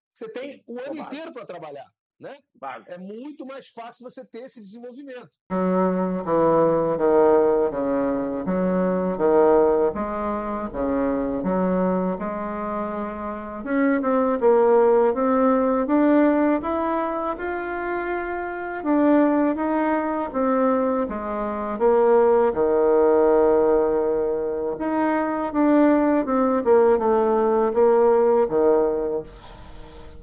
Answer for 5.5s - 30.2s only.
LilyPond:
\new Staff \with { instrumentName = "bassoon" } { \time 4/4 \tempo 4 = 81 fis4 e4 dis4 cis4 | fis4 dis4 gis4 cis4 | fis4 gis2 cis'8 c'8 | ais4 c'4 d'4 e'4 |
f'2 d'4 dis'4 | c'4 gis4 ais4 dis4~ | dis2 dis'4 d'4 | c'8 ais8 a4 ais4 dis4 | }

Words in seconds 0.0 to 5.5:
Você tem o ano inteiro para trabalhar. Né? É muito mais fácil você ter esse desenvolvimento.